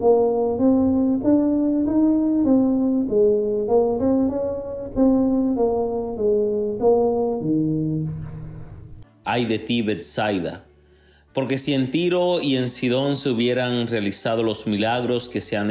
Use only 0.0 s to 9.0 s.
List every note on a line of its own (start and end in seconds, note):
0.00 0.58 A#3
0.58 1.20 C4
1.23 1.85 D4
1.86 2.44 D#4
2.44 3.06 C4
3.08 3.68 G#3
3.68 3.99 A#3
3.99 4.28 C4
4.28 4.90 C#4
4.95 5.56 C4
5.56 6.16 A#3
6.16 6.78 G#3
6.79 7.40 A#3
7.40 8.02 D#3